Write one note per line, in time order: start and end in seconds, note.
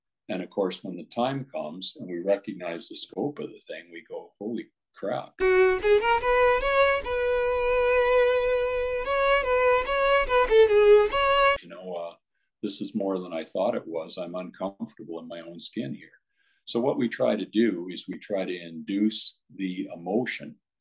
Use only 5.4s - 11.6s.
5.40 5.79 F#4
5.82 6.00 G#4
6.00 6.21 A#4
6.21 6.61 B4
6.61 7.01 C#5
7.04 9.04 B4
9.04 9.43 C#5
9.43 9.84 B4
9.86 10.26 C#5
10.27 10.47 B4
10.49 10.69 A4
10.69 11.09 G#4
11.11 11.56 C#5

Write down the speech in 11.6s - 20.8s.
You know, uh, this is more than I thought it was. I'm uncomfortable in my own skin here." So what we try to do is we try to induce the emotion